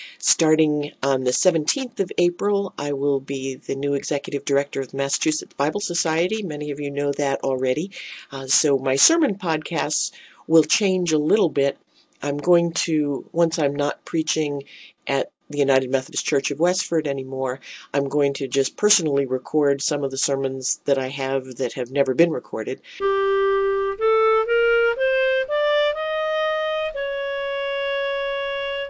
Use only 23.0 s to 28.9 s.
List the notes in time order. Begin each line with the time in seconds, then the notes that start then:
23.00 G4
23.98 A4
24.46 A#4
24.96 C5
25.47 D5
25.94 D#5
26.94 C#5